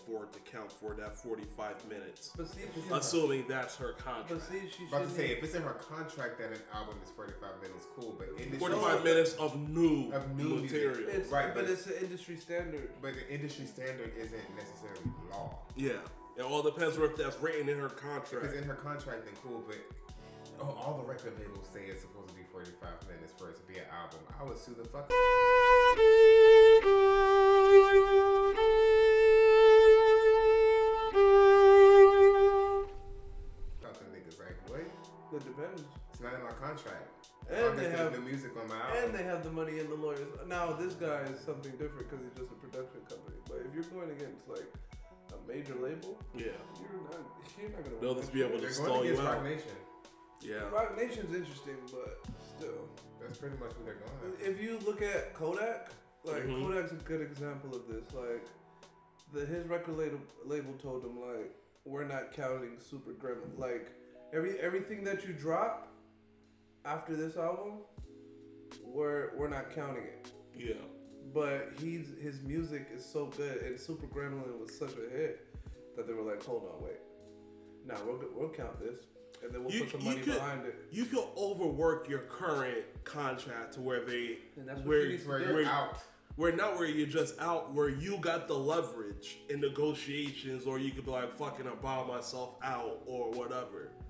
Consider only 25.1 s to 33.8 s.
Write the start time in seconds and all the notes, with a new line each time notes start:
25.10 B4
25.96 A4
26.83 G4
28.55 A4
31.12 G4